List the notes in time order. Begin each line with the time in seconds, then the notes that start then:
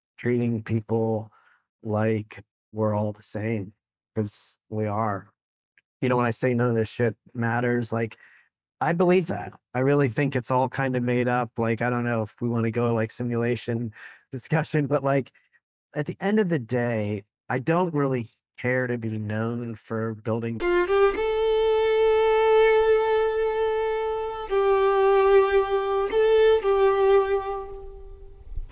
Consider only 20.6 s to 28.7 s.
20.60 F4
20.87 G4
21.15 A4
24.48 G4
26.11 A4
26.62 G4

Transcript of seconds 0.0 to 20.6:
treating people like we're all the same because we are. You know, when I say none of this shit matters, like I believe that. I really think it's all kind of made up. Like, I don't know if we want to go like simulation discussion, but like at the end of the day, I don't really care to be known for building